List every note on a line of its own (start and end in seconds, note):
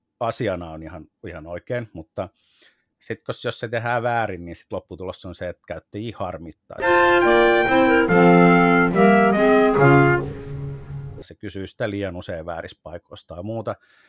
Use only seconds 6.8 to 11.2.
6.80 7.23 F4
6.80 7.66 F4
6.80 7.22 C5
6.80 7.20 A5
7.20 7.66 A#3
7.20 7.66 D5
7.20 8.05 G5
7.66 8.08 C4
7.66 8.09 E4
7.66 7.87 C5
7.87 8.08 A#4
8.07 8.91 F3
8.07 8.94 C4
8.07 8.92 A4
8.07 8.92 F5
8.91 9.33 G3
8.91 9.35 A#3
8.91 9.35 A#4
8.91 9.31 E5
9.31 9.75 G#3
9.31 9.77 C4
9.31 10.19 G#4
9.31 9.74 D#5
9.77 10.19 C#3
9.77 10.22 F4
9.77 10.21 F5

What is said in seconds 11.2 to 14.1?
Se kysyy sitä liian usein vääristä paikoista ja muuta,